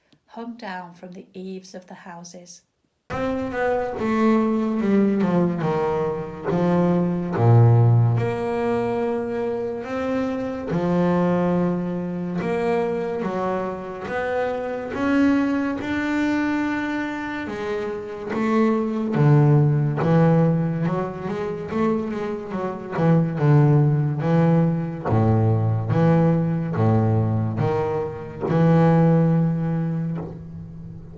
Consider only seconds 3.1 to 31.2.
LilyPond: \new Staff \with { instrumentName = "double bass" } { \time 4/4 \tempo 4 = 71 c'8 b8 a4 g8 f8 dis4 | f4 ais,4 ais2 | c'4 f2 ais4 | fis4 b4 cis'4 d'4~ |
d'4 gis4 a4 d4 | e4 fis8 gis8 a8 gis8 fis8 e8 | d4 e4 a,4 e4 | a,4 dis4 e2 | }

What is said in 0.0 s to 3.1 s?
hung down from the eaves of the houses.